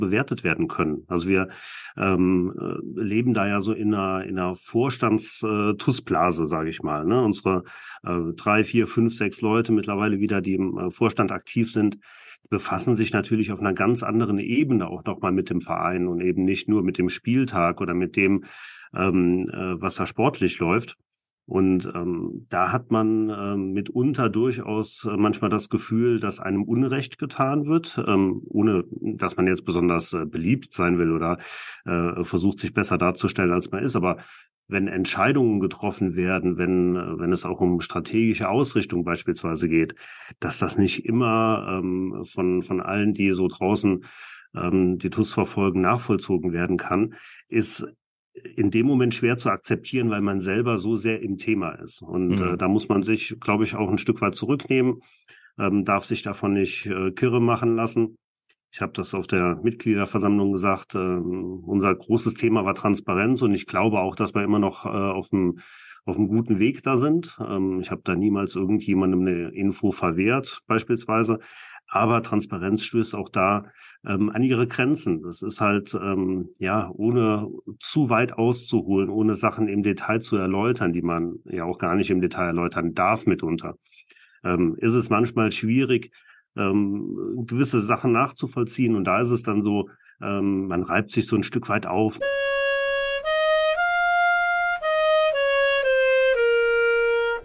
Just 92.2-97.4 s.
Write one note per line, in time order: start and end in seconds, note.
92.20 93.23 C#5
93.23 93.75 D#5
93.75 94.80 F5
94.81 95.33 D#5
95.33 95.83 C#5
95.83 96.35 C5
96.35 97.39 A#4